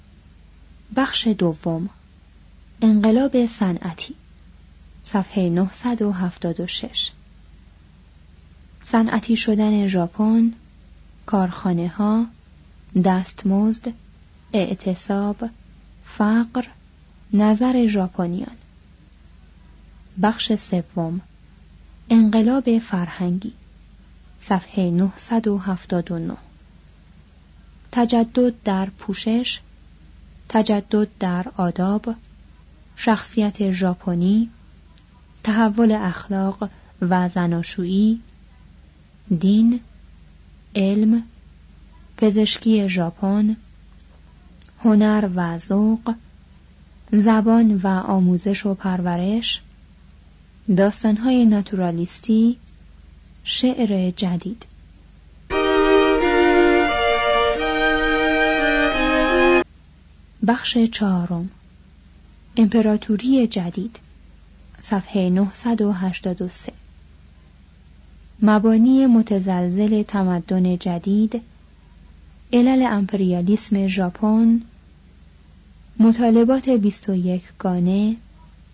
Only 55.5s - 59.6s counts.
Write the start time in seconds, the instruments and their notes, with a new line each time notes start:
55.50 cello D#4, viola G4, violin A#4 D#5
56.18 cello D4, viola F4, violin F5
56.87 cello A#3, viola A#4, violin D5
57.55 cello D#4, violin D#5 G5
58.57 cello D4
58.92 cello C4, viola D#4, violin G#5
59.30 viola F4